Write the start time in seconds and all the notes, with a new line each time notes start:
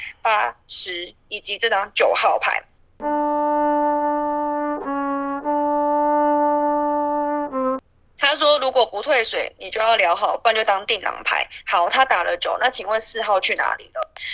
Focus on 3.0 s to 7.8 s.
3.00 D4
4.84 C#4
5.42 D4
7.50 C4